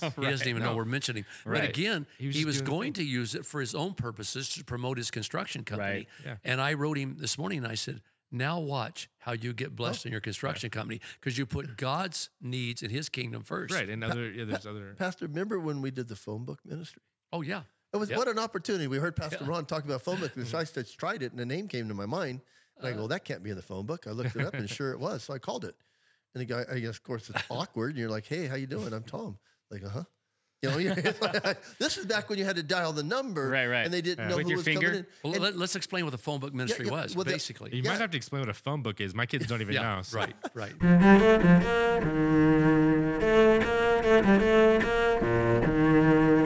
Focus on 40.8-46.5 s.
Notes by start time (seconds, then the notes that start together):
40.82 F3
41.01 G3
41.19 A3
41.42 F3
41.61 A#3
42.03 D#3
43.20 A3
43.64 A#3
44.03 A3
44.24 G3
44.40 A3
44.83 A#3
45.21 A#2
45.65 D#3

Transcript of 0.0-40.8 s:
He doesn't even know we're mentioning. But again, He he was was, doing the going to use it for his own purposes to promote his construction company. Right. Yeah. And I wrote him this morning and I said, now watch how you get blessed in your construction company because you put God's needs and his kingdom first. right. And other yeah, there's other. Pastor, remember when we did the phone book ministry? Oh, yeah. It was Yep. what an opportunity. We heard Pastor Ron talk about phone book ministry. I just tried it, and the name came to my mind. And I Uh. go, that can't be in the phone book. I looked it up, and sure it was. So I called it. And the guy, I guess, of course, it's awkward. And you're like, hey, how you doing? I'm Tom. Like, uh huh. You know, yeah, it's like- this is back when you had to dial the number, Right, right. And they didn't Yeah. know With who your was finger? coming in. Well, And- let, us explain what the phone book ministry yeah, was, well, the- basically. You Yeah. might have to explain what a phone book is. My kids don't even yeah, know. so- right, right.